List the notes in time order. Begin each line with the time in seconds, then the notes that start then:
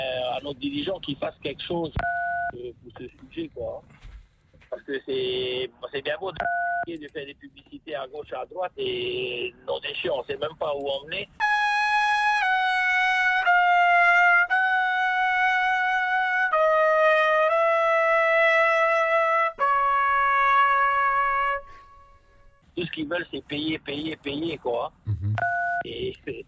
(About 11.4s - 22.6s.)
11.40 G#5
12.42 F#5
13.44 F5
14.49 F#5
16.52 D#5
17.49 E5
19.58 C#5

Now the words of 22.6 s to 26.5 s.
Tout ce qu'ils veulent, c'est payer, payer, payer, quoi. Et